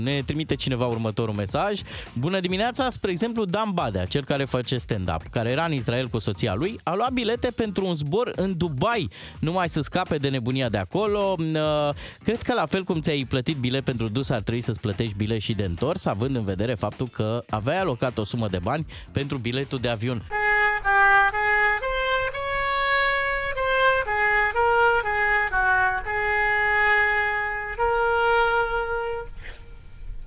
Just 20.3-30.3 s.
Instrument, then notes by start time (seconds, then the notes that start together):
oboe
20.30 G#4
20.83 G4
21.32 G#4
21.81 C5
22.33 C#5
23.55 C5
24.06 G#4
24.54 A#4
25.03 G#4
25.51 F#4
26.05 G#4
27.78 A#4